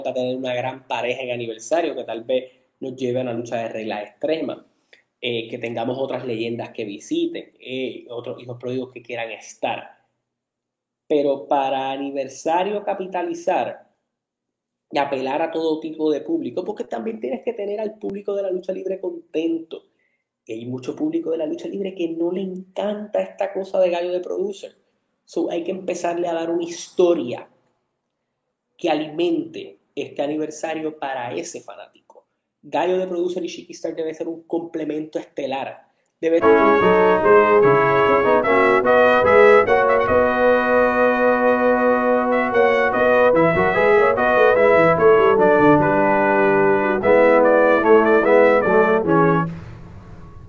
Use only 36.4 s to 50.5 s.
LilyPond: <<
  \new Staff \with { instrumentName = "trumpet" } { \time 4/4 \tempo 4 = 147 cis''2 c''4 cis''4~ | cis''4 e''4 dis''4 e''4 | fis''8 e''16 fis''16 dis''2.~ | dis''2~ dis''8 e''8 fis''4 |
dis''4 e''2 dis''4 | e''4 cis''4 d''4 b'4~ | b'2 e''4 d''4 | cis''8 d''8 e''4 d''4 cis''4 | }
  \new Staff \with { instrumentName = "horn" } { \time 4/4 e'4 a'4 gis'2~ | gis'4 fis'4 b'2 | cis''4 b'2.~ | b'2. cis''4 |
b'4. ais'8 b'8 cis''8 b'4~ | b'4 a'2 g'4~ | g'4. fis'8 e'2~ | e'2 a'4 gis'4 | }
  \new Staff \with { instrumentName = "trombone" } { \time 4/4 cis'4 dis'2 e'4~ | e'8 dis'8 cis'4 fis'4 gis'4 | fis'1~ | fis'1~ |
fis'4 e'8 fis'8 gis'4 fis'4 | e'2 d'2~ | d'2 b2 | a4 b4 a4 cis'4 | }
  \new Staff \with { instrumentName = "tuba" } { \time 4/4 a8 gis8 fis4 gis4 cis4 | cis'8 b8 ais4 b4 gis4 | ais4 b2.~ | b2. ais4 |
b4 e8 fis8 gis8 ais8 b8 a8 | gis8 e8 a8 g8 fis8 d8 g4~ | g2 gis2 | a4 gis4 fis4 e4 | }
>>